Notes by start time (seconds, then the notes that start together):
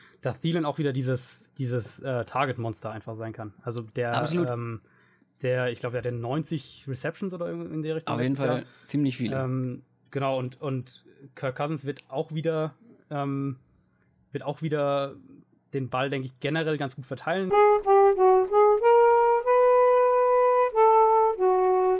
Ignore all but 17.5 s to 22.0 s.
17.50 G#4
17.84 G4
18.14 F#4
18.49 G#4
18.79 A#4
19.44 B4
20.71 A4
21.35 F#4